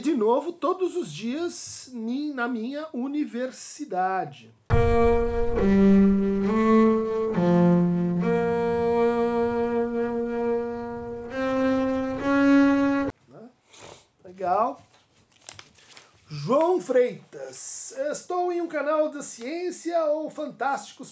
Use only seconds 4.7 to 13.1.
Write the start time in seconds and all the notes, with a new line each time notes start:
4.70 A#3
5.59 G3
6.47 A3
7.35 F3
8.22 A#3
11.31 C4
12.20 C#4